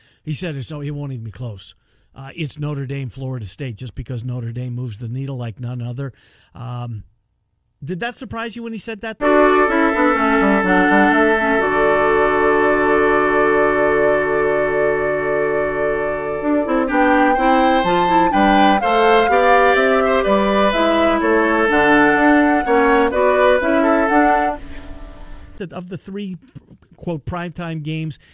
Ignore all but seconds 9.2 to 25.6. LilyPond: <<
  \new Staff \with { instrumentName = "flute" } { \time 4/4 \tempo 4 = 125 d''4 e''2 fis''4 | e''4 d''2.~ | d''1~ | d''1 |
g''2 a''4 g''4 | f''2 e''4 d''4 | e''4 cis''4 fis''2~ | fis''4 d''4 e''4 fis''4 | }
  \new Staff \with { instrumentName = "oboe" } { \time 4/4 a'1~ | a'1~ | a'1~ | a'1 |
g'4 c''2 b'4 | c''4 d''4. c''8 b'4~ | b'4 a'2. | cis''4 b'4. a'4. | }
  \new Staff \with { instrumentName = "clarinet" } { \time 4/4 fis'4 e'8 d'8 cis'4 d'4~ | d'8 cis'8 fis'2.~ | fis'1~ | fis'2.~ fis'8 e'8 |
d'4 e'4 f'8 e'8 d'4 | a'4 g'2. | e'2 d'2 | cis'4 fis'4 e'4 d'4 | }
  \new Staff \with { instrumentName = "bassoon" } { \time 4/4 d'4 cis'8 b8 a8 g8 fis8 g8 | a4 d2.~ | d1~ | d2. d'8 c'8 |
b4 c'4 f4 g4 | a4 b4 c'4 g4 | gis4 a4 d4 d'4 | ais4 b4 cis'4 d'4 | }
>>